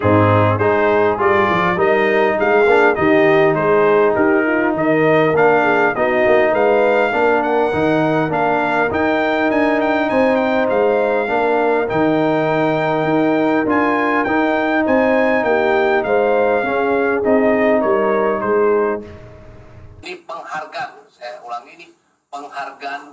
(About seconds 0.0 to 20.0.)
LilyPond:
<<
  \new Staff \with { instrumentName = "trumpet" } { \time 4/4 \tempo 4 = 101 gis'4 c''4 d''4 dis''4 | f''4 dis''4 c''4 ais'4 | dis''4 f''4 dis''4 f''4~ | f''8 fis''4. f''4 g''4 |
gis''8 g''8 gis''8 g''8 f''2 | g''2. gis''4 | g''4 gis''4 g''4 f''4~ | f''4 dis''4 cis''4 c''4 | }
  \new Staff \with { instrumentName = "horn" } { \time 4/4 dis'4 gis'2 ais'4 | gis'4 g'4 gis'4 g'8 f'8 | ais'4. gis'8 fis'4 b'4 | ais'1~ |
ais'4 c''2 ais'4~ | ais'1~ | ais'4 c''4 g'4 c''4 | gis'2 ais'4 gis'4 | }
  \new Staff \with { instrumentName = "trombone" } { \time 4/4 c'4 dis'4 f'4 dis'4~ | dis'8 d'8 dis'2.~ | dis'4 d'4 dis'2 | d'4 dis'4 d'4 dis'4~ |
dis'2. d'4 | dis'2. f'4 | dis'1 | cis'4 dis'2. | }
  \new Staff \with { instrumentName = "tuba" } { \time 4/4 gis,4 gis4 g8 f8 g4 | gis8 ais8 dis4 gis4 dis'4 | dis4 ais4 b8 ais8 gis4 | ais4 dis4 ais4 dis'4 |
d'4 c'4 gis4 ais4 | dis2 dis'4 d'4 | dis'4 c'4 ais4 gis4 | cis'4 c'4 g4 gis4 | }
>>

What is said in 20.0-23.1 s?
ini penghargaan. Saya ulangi ini penghargaan